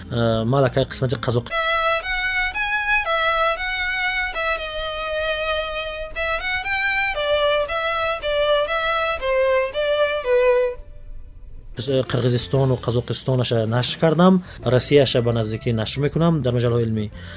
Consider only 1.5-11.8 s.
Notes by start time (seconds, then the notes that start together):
1.50 E5
2.02 F#5
2.53 G#5
3.05 E5
3.56 F#5
4.34 E5
4.57 D#5
6.15 E5
6.40 F#5
6.63 G5
7.14 D5
7.68 E5
8.22 D5
8.67 E5
9.20 C5
9.73 D5
10.23 B4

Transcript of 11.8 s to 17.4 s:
қирғизистону қазоқистонаша нашр кардам. Россияша ба наздикӣ нашр мекунам. Дар маҷалҳои илмӣ